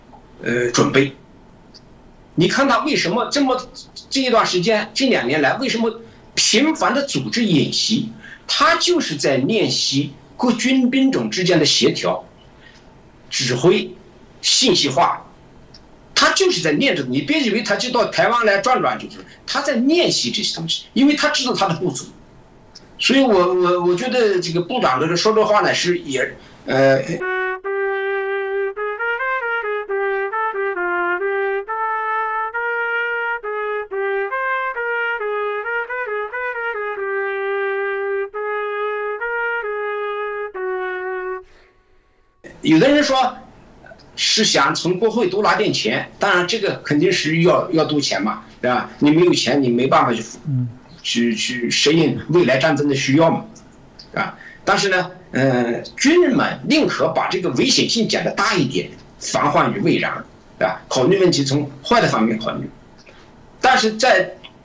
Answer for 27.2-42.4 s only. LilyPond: \new Staff \with { instrumentName = "trumpet" } { \time 4/4 \tempo 4 = 135 fis'4 g'2~ g'8 gis'8 | ais'8 c''8 ais'8 gis'8 g'4 a'8 g'8 | f'4 g'4 a'2 | ais'2 gis'4 g'4 |
c''4 ais'4 gis'4 ais'8 b'8 | gis'8 b'8 ais'8 gis'8 g'2~ | g'4 gis'2 ais'4 | gis'2 fis'2 | }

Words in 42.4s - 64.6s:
有的人说。是想从国会多拿点钱，当然这个肯定是要要多钱嘛，对吧？你没有钱，你没办法去去去适应未来战争的需要嘛，啊？但是呢，嗯，军人们宁可把这个危险性讲得大一点，防患于未然，对吧？考虑问题从坏的方面考虑，但是在